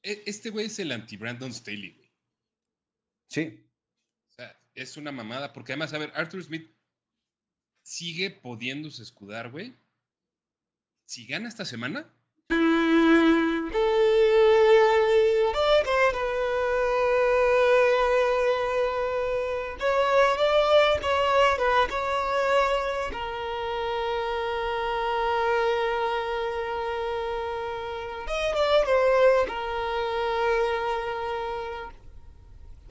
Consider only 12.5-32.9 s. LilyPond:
\new Staff \with { instrumentName = "violin" } { \time 4/4 \tempo 4 = 99 e'2 a'2~ | a'4 d''8 c''8 b'2~ | b'1 | cis''4 d''4 cis''4 b'8 cis''8~ |
cis''4. ais'2~ ais'8~ | ais'1~ | ais'2 dis''8 d''8 c''4 | ais'1 | }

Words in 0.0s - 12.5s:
E, este güey es el anti-Brandon Staley, güey. Sí. Es una mamada, porque además, a ver, Arthur Smith sigue pudiéndose escudar, güey. Si gana esta semana,